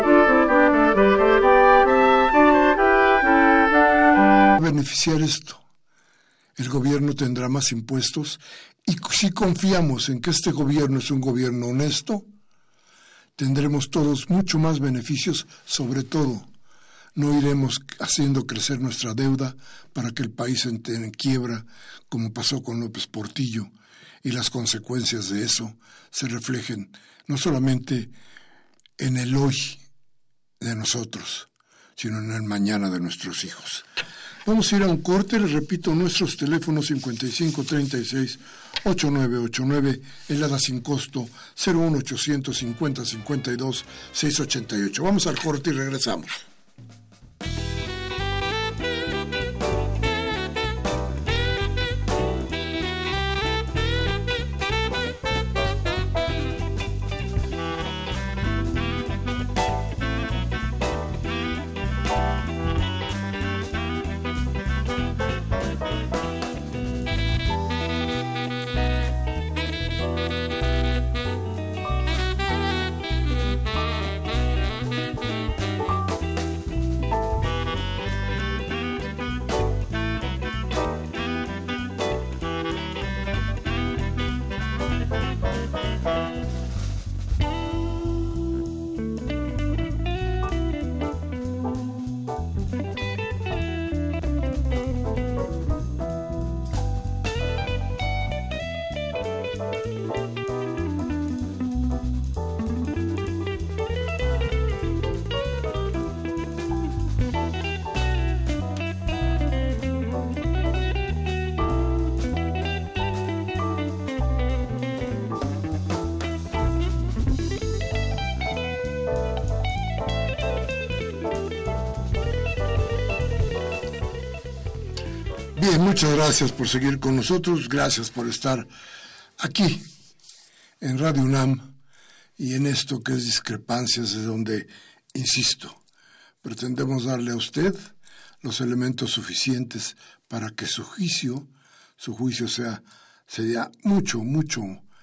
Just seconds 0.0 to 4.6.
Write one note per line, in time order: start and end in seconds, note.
0.00 0.26 D4
0.00 0.25 F4
0.00 0.46 A4
0.00 1.40 D5
0.26 0.47 C4
0.26 0.48 E4
0.47 0.70 B3
0.47 0.93 D4
0.47 0.70 G4
0.72 0.94 A3
0.72 0.95 A4
0.93 1.17 G3
0.93 2.30 G4
0.93 1.18 B4
1.18 1.40 A3
1.18 1.41 C5
1.40 1.83 B3
1.40 1.86 D5
1.40 1.86 G5
1.83 2.29 C4
1.83 2.32 E5
1.83 2.77 A5
2.30 2.77 D4
2.30 2.74 F#4
2.30 2.52 D5
2.52 2.75 C5
2.74 3.21 E4
2.74 3.20 G4
2.74 3.24 B4
2.74 3.68 G5
3.21 3.67 C#4
3.21 3.68 E4
3.21 4.13 A4
3.70 4.59 D4
3.70 4.16 D4
3.70 4.15 F#5
4.13 4.59 G3
4.13 4.59 B4
4.13 4.59 G5